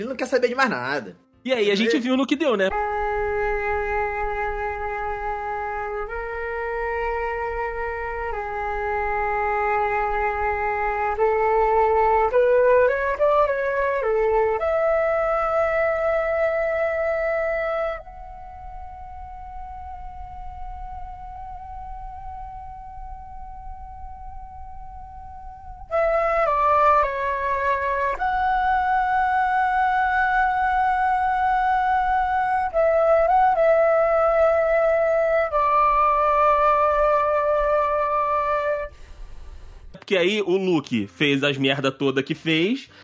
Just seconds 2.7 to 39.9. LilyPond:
\new Staff \with { instrumentName = "flute" } { \time 4/4 \tempo 4 = 53 gis'2. ais'4~ | ais'4 gis'2~ gis'8 a'8~ | a'8 b'8 cis''16 d''16 cis''8 a'8 e''4.~ | e''4. fis''2~ fis''8~ |
fis''1~ | fis''8 e''8 d''8 cis''4 fis''4.~ | fis''2~ fis''8 e''8 fis''16 e''8.~ | e''4 d''2. | }